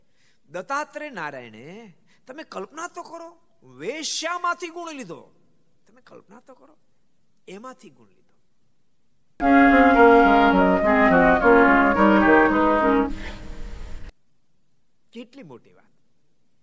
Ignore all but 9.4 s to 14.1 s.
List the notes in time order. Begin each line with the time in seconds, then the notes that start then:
9.40 C#4 G#4 F5
9.70 C4
9.94 A#3 A#4
10.23 G#3
10.51 F#3 D#5
10.82 G#3 C4 G#4
11.09 F3 F#4
11.39 A#3 C#4 F4 C#5
11.66 G#3
11.94 G3 D#4 A#4
12.20 D#3 G4
12.49 G#3 D#4 B4
12.79 C#4 A#4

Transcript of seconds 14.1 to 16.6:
કેટલી મોટી વાત.